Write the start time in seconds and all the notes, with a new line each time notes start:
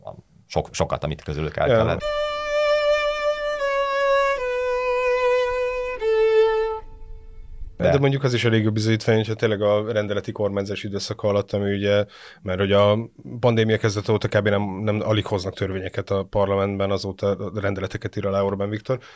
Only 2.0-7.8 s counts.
2.00 D5
3.59 C#5
4.37 B4
5.99 A4